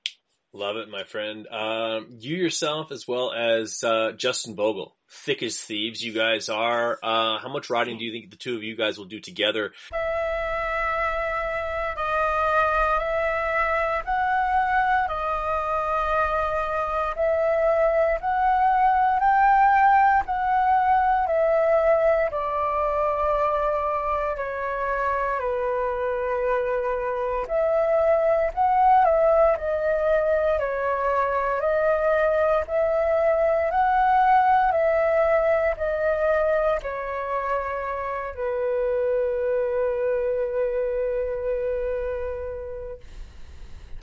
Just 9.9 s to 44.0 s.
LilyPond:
\new Staff \with { instrumentName = "flute" } { \time 4/4 \tempo 4 = 58 e''2 dis''4 e''4 | fis''4 dis''2 e''4 | fis''4 g''4 fis''4 e''4 | d''2 cis''4 b'4~ |
b'4 e''4 fis''8 e''8 dis''4 | cis''4 dis''4 e''4 fis''4 | e''4 dis''4 cis''4. b'8~ | b'1 | }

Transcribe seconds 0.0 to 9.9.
Love it, my friend. Um, you yourself, as well as uh, Justin Bogle, thick as thieves. You guys are. Uh, how much riding do you think the two of you guys will do together